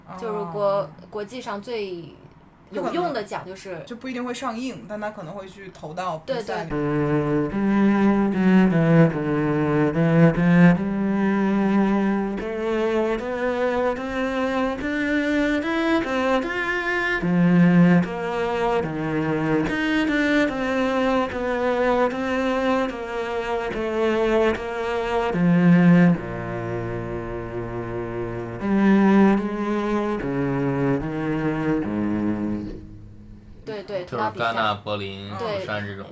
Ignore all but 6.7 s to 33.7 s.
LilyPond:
\new Staff \with { instrumentName = "cello" } { \time 4/4 \tempo 4 = 74 d4 g4 fis8 e8 d4 | e8 f8 g2 a4 | b4 c'4 d'4 e'8 c'8 | f'4 f4 ais4 dis4 |
dis'8 d'8 c'4 b4 c'4 | ais4 a4 ais4 f4 | ais,2. g4 | gis4 cis4 dis4 gis,4 | }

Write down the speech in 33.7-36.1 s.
对对对，就是投到比赛。戛纳、柏林、对釜山这种。